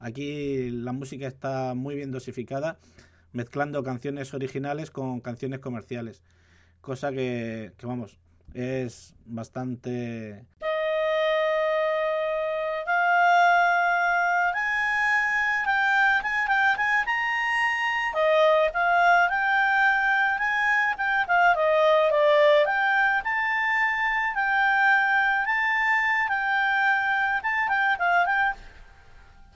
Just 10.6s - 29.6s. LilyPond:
\new Staff \with { instrumentName = "clarinet" } { \time 4/4 \tempo 4 = 107 dis''1 | f''2. gis''4~ | gis''4 g''4 gis''8 g''8 gis''8 ais''8~ | ais''4. dis''4 f''4 g''8~ |
g''4. gis''4 g''8 f''8 dis''8~ | dis''8 d''4 g''4 a''4.~ | a''8 g''2 a''4. | g''2 a''8 g''8 f''8 g''8 | }